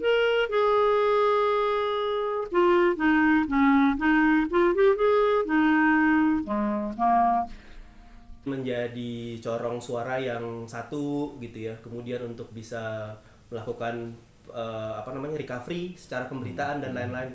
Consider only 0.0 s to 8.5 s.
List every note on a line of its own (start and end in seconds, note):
0.00 0.49 A#4
0.49 2.47 G#4
2.51 2.96 F4
2.96 3.45 D#4
3.47 3.96 C#4
3.97 4.46 D#4
4.50 4.74 F4
4.74 4.95 G4
4.95 5.45 G#4
5.45 6.43 D#4
6.43 6.93 G#3
6.96 7.46 A#3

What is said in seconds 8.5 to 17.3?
menjadi corong suara yang satu gitu ya. Kemudian untuk bisa melakukan eh, apa namanya recovery secara pemberitaan dan lain-lain.